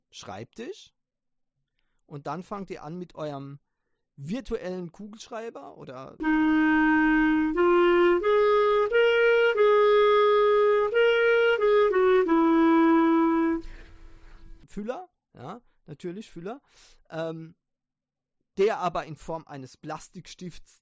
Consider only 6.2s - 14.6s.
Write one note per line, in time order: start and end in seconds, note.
6.20 7.54 D#4
7.54 8.20 F4
8.20 8.88 G#4
8.90 9.55 A#4
9.55 10.89 G#4
10.91 11.58 A#4
11.58 11.90 G#4
11.90 12.24 F#4
12.25 13.59 E4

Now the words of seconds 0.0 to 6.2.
Schreibtisch und dann fangt ihr an mit eurem virtuellen Kugelschreiber oder